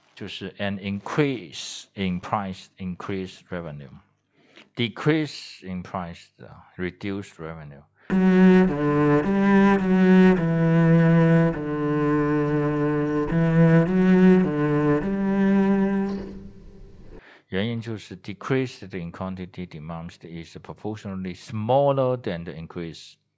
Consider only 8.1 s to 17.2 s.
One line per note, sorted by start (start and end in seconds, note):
8.10 8.68 F#3
8.68 9.23 D3
9.23 9.79 G3
9.79 10.37 F#3
10.38 11.53 E3
11.54 13.27 D3
13.31 13.86 E3
13.86 14.44 F#3
14.44 15.01 D3
15.01 16.17 G3